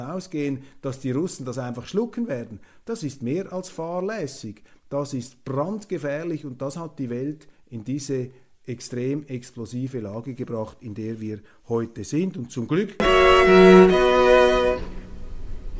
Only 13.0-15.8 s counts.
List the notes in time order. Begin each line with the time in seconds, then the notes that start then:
13.00 A#3 F#4 C#5 E5
13.46 F#3 A#4
13.89 B3 B4 D#5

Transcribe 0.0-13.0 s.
ausgehen, dass die Russen das einfach schlucken werden, das ist mehr als fahrlässig, das ist brandgefährlich und das hat die Welt in diese extrem explosive Lage gebracht, in der wir heute sind. Und zum Glück